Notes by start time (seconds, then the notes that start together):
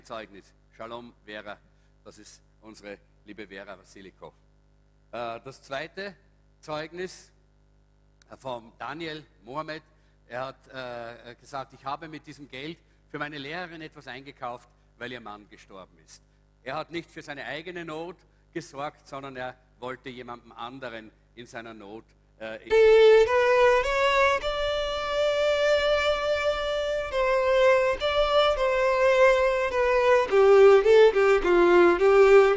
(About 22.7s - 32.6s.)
22.70 A4
23.26 B4
23.83 C#5
24.41 D5
27.11 C5
28.00 D5
28.56 C5
29.71 B4
30.30 G4
30.84 A4
31.13 G4
31.43 F4
31.99 G4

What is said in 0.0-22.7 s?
Zeugnis. Shalom, Vera. Das ist unsere liebe Vera Vasilikow. Äh, das zweite Zeugnis vom Daniel Mohammed. Er hat äh, gesagt, ich habe mit diesem Geld für meine Lehrerin etwas eingekauft, weil ihr Mann gestorben ist. Er hat nicht für seine eigene Not gesorgt, sondern er wollte jemandem anderen in seiner Not, äh,